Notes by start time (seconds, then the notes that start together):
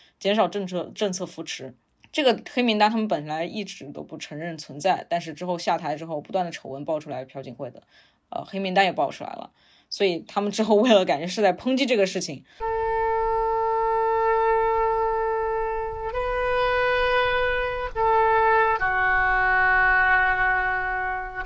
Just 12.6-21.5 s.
12.60 A4
16.13 B4
17.95 A4
18.79 F#4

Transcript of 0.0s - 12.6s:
减少政策政策扶持。这个黑名单他们本来一直都不承认存在，但是之后下台之后，不断的丑闻爆出来，朴槿惠的呃黑名单也爆出来了。所以他们之后为了感觉是在抨击这个事情，